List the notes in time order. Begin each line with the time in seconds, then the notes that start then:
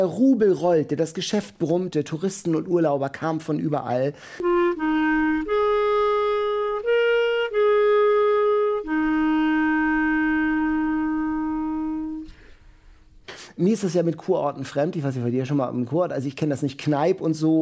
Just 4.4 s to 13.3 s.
4.40 F4
4.75 D#4
5.45 G#4
6.83 A#4
7.50 G#4
8.84 D#4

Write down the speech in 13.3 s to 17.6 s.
Mir ist das ja mit Kurorten fremd. Ich weiß nicht, war dir schon mal im Kurort? Also ich kenne das nicht, Kneipp und so.